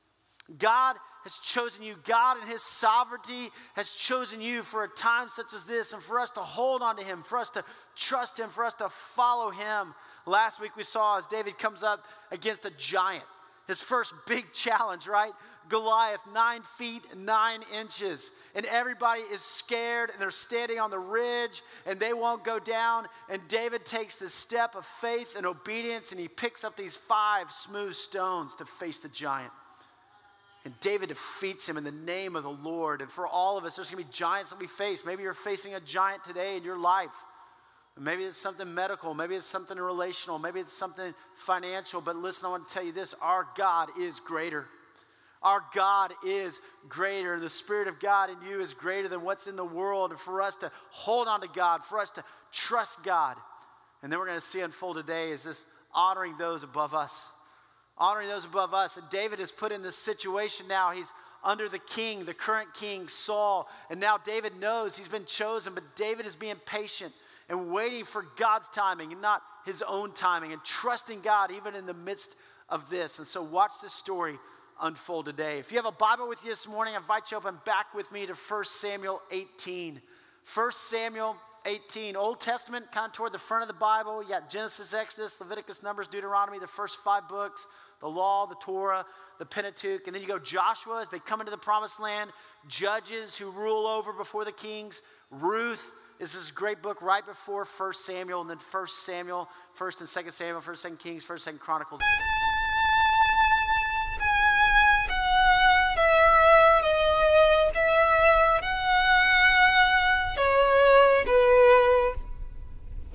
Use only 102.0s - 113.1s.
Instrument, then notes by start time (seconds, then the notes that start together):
violin
102.00 G#5
102.19 A5
104.19 G#5
105.09 F#5
105.96 E5
106.82 D#5
107.74 E5
108.61 F#5
110.36 C#5
111.26 B4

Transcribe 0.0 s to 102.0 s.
God has chosen you. God in his sovereignty has chosen you for a time such as this and for us to hold on to him, for us to trust him, for us to follow him. Last week we saw as David comes up against a giant, his first big challenge, right? Goliath, nine feet, nine inches. And everybody is scared and they're standing on the ridge and they won't go down. And David takes this step of faith and obedience and he picks up these five smooth stones to face the giant. And David defeats him in the name of the Lord. And for all of us, there's gonna be giants that we face. Maybe you're facing a giant today in your life. Maybe it's something medical, maybe it's something relational, maybe it's something financial. But listen, I want to tell you this our God is greater. Our God is greater. The Spirit of God in you is greater than what's in the world. And for us to hold on to God, for us to trust God. And then we're going to see unfold today is this honoring those above us. Honoring those above us. And David is put in this situation now. He's under the king, the current king, Saul. And now David knows he's been chosen, but David is being patient and waiting for God's timing and not his own timing and trusting God even in the midst of this. And so watch this story unfold today. If you have a Bible with you this morning, I invite you open back with me to 1 Samuel 18. 1 Samuel 18, Old Testament, kind of toward the front of the Bible. You got Genesis, Exodus, Leviticus, Numbers, Deuteronomy, the first five books, the law, the Torah, the Pentateuch. And then you go Joshua as they come into the promised land, Judges who rule over before the kings, Ruth. This is a great book right before 1 Samuel, and then 1 Samuel, 1st and 2nd Samuel, 1st, 2nd Kings, 1st, 2nd Chronicles,